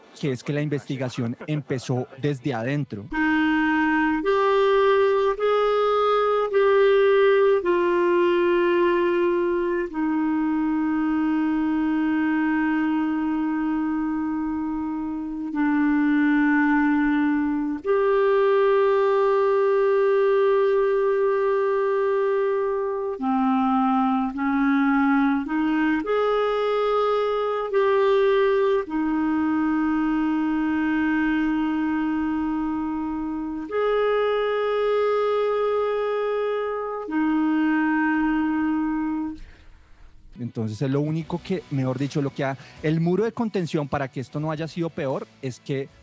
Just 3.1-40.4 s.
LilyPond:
\new Staff \with { instrumentName = "clarinet" } { \time 4/4 \tempo 4 = 53 dis'4 g'4 gis'4 g'4 | f'2 dis'2~ | dis'2. d'4~ | d'4 g'2.~ |
g'4.~ g'16 c'4 cis'4 dis'16~ | dis'16 gis'4. g'4 dis'4~ dis'16~ | dis'2. gis'4~ | gis'2 dis'2 | }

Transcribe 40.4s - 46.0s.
Entonces es lo único que, mejor dicho, lo que ha, el muro de contención para que esto no haya sido peor es que